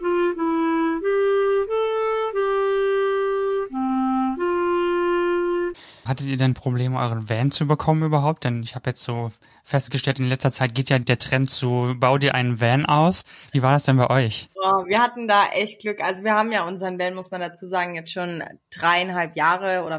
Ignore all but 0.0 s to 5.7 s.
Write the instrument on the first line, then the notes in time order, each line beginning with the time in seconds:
clarinet
0.00 F4
0.34 E4
1.01 G4
1.67 A4
2.32 G4
3.69 C4
4.36 F4